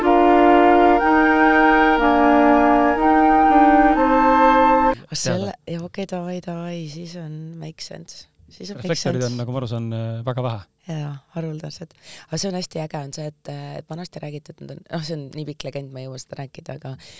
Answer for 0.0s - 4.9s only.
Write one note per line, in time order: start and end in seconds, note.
0.00 1.00 D4
0.00 0.98 F4
0.00 3.97 A#4
0.00 0.99 F5
0.99 1.97 D#4
0.99 1.99 D#4
0.99 1.97 G5
1.97 2.95 A#3
1.97 2.96 D4
1.97 2.99 G#5
2.96 3.45 D#4
2.96 4.94 D#4
2.96 3.94 G5
3.49 3.95 D4
3.94 4.93 C4
3.94 4.94 C5
3.94 4.92 A5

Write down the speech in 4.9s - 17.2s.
selle, okei okay,, davai, davai, siis on make sense siis on reflektorid on, nagu ma aru saan, väga vähe. jaa, haruldased. aga see on hästi äge, on see, et, et vanasti räägiti, et nad on, noh, see on nii pikk legend, ma ei jõua seda rääkida, aga